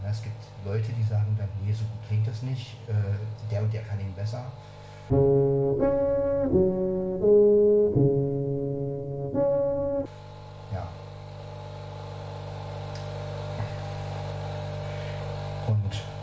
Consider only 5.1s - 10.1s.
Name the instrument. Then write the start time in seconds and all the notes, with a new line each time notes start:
tuba
5.10 C#3
5.79 C#4
6.51 F#3
7.20 G#3
7.95 C#3
9.33 C#4